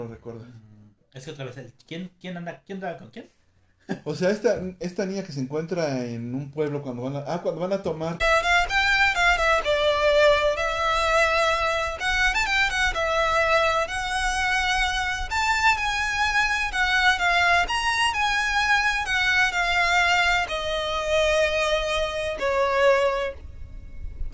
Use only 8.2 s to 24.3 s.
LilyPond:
\new Staff \with { instrumentName = "violin" } { \time 4/4 \tempo 4 = 127 e''8 f''8 g''4 f''8 e''8 d''4~ | d''4 e''2. | fis''8. a''16 g''8 fis''8 e''2 | fis''2. a''4 |
gis''2 fis''4 f''4 | ais''4 gis''2 fis''4 | f''2 dis''2~ | dis''2 cis''2 | }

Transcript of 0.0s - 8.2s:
lo recuerdas. Mm, es que otra vez, ¿quién, quién anda quién anda con quién? O sea, esta, esta niña que se encuentra en un pueblo cuando van a, ah, cuando van a tomar